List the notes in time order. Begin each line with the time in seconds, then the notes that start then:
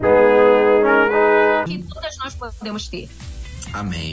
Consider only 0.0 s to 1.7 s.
0.00 G#3 B3 D#4 G#4
0.81 C#4 A#4
1.08 D#4 G#4 B4